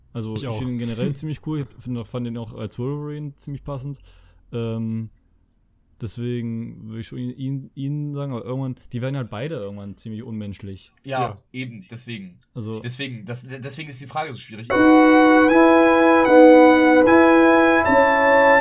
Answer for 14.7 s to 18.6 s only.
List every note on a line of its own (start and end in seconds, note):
14.70 15.49 D#4
14.70 15.48 F#4
14.70 17.82 B4
14.70 15.48 F#5
15.48 16.26 E4
15.48 16.27 E4
15.48 16.25 G#5
16.25 17.05 B3
16.25 17.04 D#4
16.25 17.02 F#5
17.06 17.83 E4
17.06 18.60 E4
17.06 17.84 G#5
17.84 18.60 C#4
17.84 18.60 C#5
17.84 18.60 A5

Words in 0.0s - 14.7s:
Also Ich ich, finde ihn generell ziemlich cool. Ich find, fand ihn auch als Wolverine ziemlich passend. Ähm, deswegen würde ich schon ihn, ihn, sagen, aber irgendwann, die werden halt beide irgendwann ziemlich unmenschlich. Ja, Ja. eben, deswegen. Also Deswegen, das, deswegen ist die Frage so schwierig.